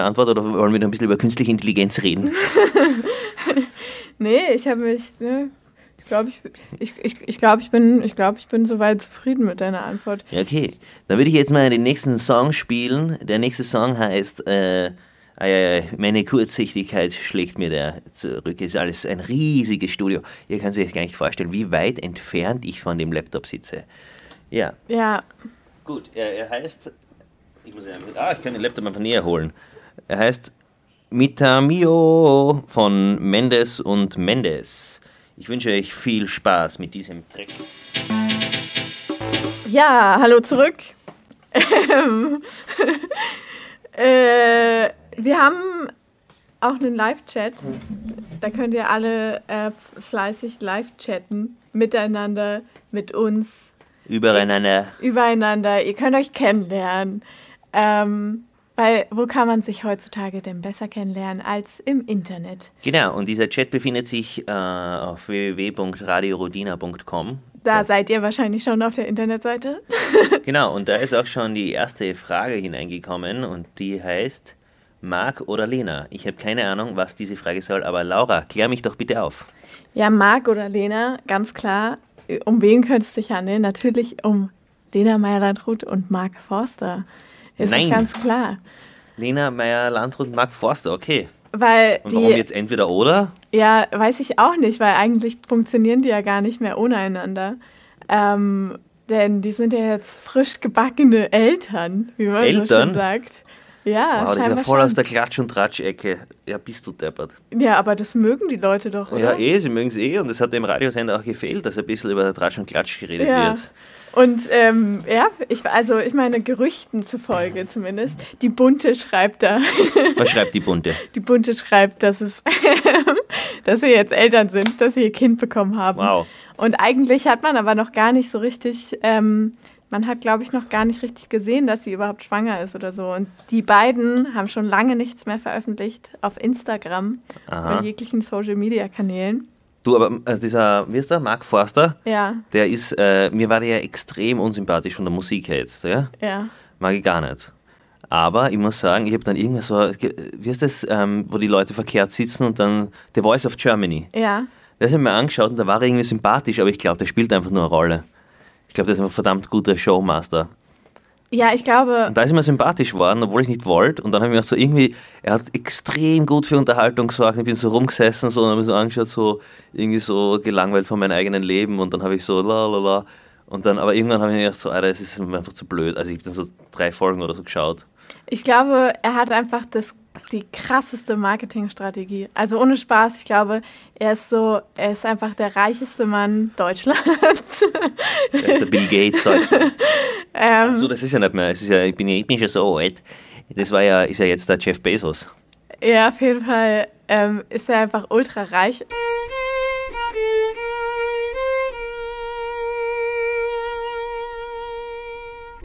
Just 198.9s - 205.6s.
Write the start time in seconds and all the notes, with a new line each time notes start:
198.90 A#4
199.29 C5
199.92 A#4
200.13 A4
200.54 A#4
201.33 C5
201.71 A#4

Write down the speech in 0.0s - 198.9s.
Antwort oder wollen wir noch ein bisschen über künstliche Intelligenz reden? Nee, ich habe mich, ne, ich glaube, ich, ich, ich, ich, glaub, ich, bin, ich, glaub, ich bin soweit zufrieden mit deiner Antwort. Ja, okay. Dann würde ich jetzt mal den nächsten Song spielen. Der nächste Song heißt äh, ei, ei, ei, Meine Kurzsichtigkeit schlägt mir da zurück. Ist alles ein riesiges Studio. Ihr könnt sich gar nicht vorstellen, wie weit entfernt ich von dem Laptop sitze. Ja, Ja, gut. Er, er heißt. Ich muss ihn einfach, ah, ich kann den Laptop einfach näher holen. Er heißt Mitamio von Mendes und Mendes. Ich wünsche euch viel Spaß mit diesem Track. ja, hallo zurück. Ähm, äh, wir haben auch einen Live-Chat. Da könnt ihr alle äh, fleißig live chatten, miteinander, mit uns. Übereinander. übereinander. Ihr könnt euch kennenlernen. Ähm, Weil wo kann man sich heutzutage denn besser kennenlernen als im Internet? Genau, und dieser Chat befindet sich äh, auf www.radiorodina.com. Da seid ihr wahrscheinlich schon auf der Internetseite. Genau, und da ist auch schon die erste Frage hineingekommen und die heißt Marc oder Lena? Ich habe keine Ahnung, was diese Frage soll, aber Laura, klär mich doch bitte auf. Ja, Marc oder Lena, ganz klar. Um wen könnte es sich handeln? Natürlich um Lena Meyer-Landrut und Marc Forster. Ist Nein. ganz klar. Lena Meyer-Landrut und Marc Forster, okay. Weil Und warum die, jetzt entweder oder? ja, weiß ich auch nicht, weil eigentlich funktionieren die ja gar nicht mehr ohne einander. Ähm, denn die sind ja jetzt frisch gebackene Eltern, wie man so Eltern? schön sagt. Ja, Wow, das ist ja voll schon. aus der Klatsch- und Tratsch-Ecke. Ja, bist du deppert. Ja, aber das mögen die Leute doch, oder? Ja, eh, sie mögen es eh und es hat dem Radiosender auch gefehlt, dass ein bisschen über Tratsch und Klatsch geredet Ja. wird. Und ähm, ja, ich, also ich meine Gerüchten zufolge zumindest. Die Bunte schreibt da, Was schreibt die Bunte? die Bunte schreibt, dass es, dass sie jetzt Eltern sind, dass sie ihr Kind bekommen haben. Wow. Und eigentlich hat man aber noch gar nicht so richtig, ähm, man hat glaube ich noch gar nicht richtig gesehen, dass sie überhaupt schwanger ist oder so. Und die beiden haben schon lange nichts mehr veröffentlicht auf Instagram Aha. oder jeglichen Social Media Kanälen. Du, aber äh, dieser, wie ist der, Marc Forster, Ja, der ist, äh, mir war der ja extrem unsympathisch von der Musik her jetzt, ja? ja. Mag ich gar nicht. Aber ich muss sagen, ich habe dann irgendwas so, wie heißt das, ähm, wo die Leute verkehrt sitzen und dann The Voice of Germany. Ja, Das habe ich mir angeschaut und da war er irgendwie sympathisch, aber ich glaube, der spielt einfach nur eine Rolle. Ich glaube, der ist einfach ein verdammt guter Showmaster. Ja, ich glaube, Und da ist er mir sympathisch geworden, obwohl ich es nicht wollte. Und dann habe ich mir gedacht, so irgendwie, er hat extrem gut für Unterhaltung gesorgt. Ich bin so rumgesessen so, und habe mir so angeschaut, so irgendwie so gelangweilt von meinem eigenen Leben. Und dann habe ich so la la la. Und dann, aber irgendwann habe ich mir gedacht, so, Alter, das ist mir einfach zu blöd. Also ich habe dann so drei Folgen oder so geschaut. Ich glaube, er hat einfach das, die krasseste Marketingstrategie. Also ohne Spaß, ich glaube, er ist so, er ist einfach der reicheste Mann Deutschlands. Der ist der Bill Gates Deutschlands. ähm, So, das ist ja nicht mehr. Es ist ja, ich, bin, ja- ich bin schon so alt. Das war ja, ist ja jetzt der Jeff Bezos. ja, auf jeden Fall ähm, ist er einfach ultra reich.